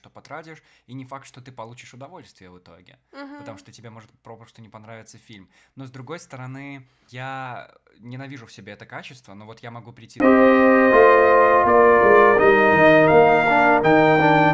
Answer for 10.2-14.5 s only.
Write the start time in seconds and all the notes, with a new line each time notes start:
10.20 C4 G4 C5 D#5
10.91 A3 F4
11.64 A#3 A#4 D5
12.03 G#3
12.37 G3 D#4 D#5
12.72 D#3
13.07 A#3 F5
13.48 D4
13.82 D#3 D#4 G5
14.19 D4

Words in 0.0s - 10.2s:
что потратишь, и не факт, что ты получишь удовольствие в итоге, Мгм. потому что тебе может попросту не понравиться фильм. Но с другой стороны, я ненавижу в себе это качество, но вот я могу прийти